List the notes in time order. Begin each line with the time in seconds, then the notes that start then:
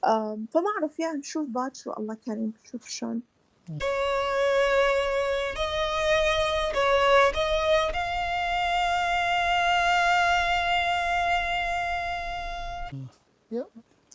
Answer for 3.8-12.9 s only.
3.80 C#5
5.55 D#5
6.74 C#5
7.34 D#5
7.93 F5